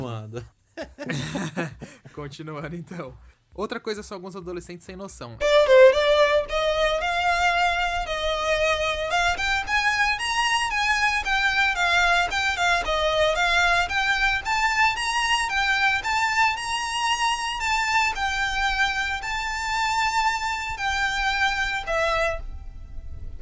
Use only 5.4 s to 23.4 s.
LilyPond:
\new Staff \with { instrumentName = "violin" } { \time 4/4 \tempo 4 = 113 d''8 c''8 d''4 dis''4 f''4~ | f''4 dis''2 f''8 g''8 | gis''4 ais''4 gis''4 g''4 | f''4 g''8 f''8 dis''4 f''4 |
g''4 a''4 ais''4 g''4 | a''4 ais''2 a''4 | g''2 a''2~ | a''4 g''2 e''4 | }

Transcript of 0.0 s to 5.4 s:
Continuando. Continuando então. Outra coisa são alguns adolescentes sem noção.